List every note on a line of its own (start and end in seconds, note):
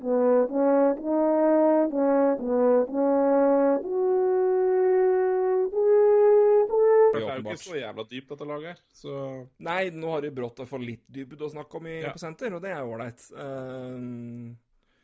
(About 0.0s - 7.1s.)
0.00 0.48 B3
0.48 0.95 C#4
0.96 1.90 D#4
1.90 2.37 C#4
2.39 2.86 B3
2.86 3.81 C#4
3.83 5.72 F#4
5.72 6.67 G#4
6.69 7.13 A4